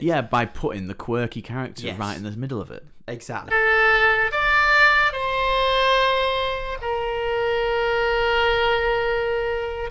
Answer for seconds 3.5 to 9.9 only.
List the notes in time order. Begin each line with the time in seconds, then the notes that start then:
3.50 A4
4.31 D5
5.12 C5
6.81 A#4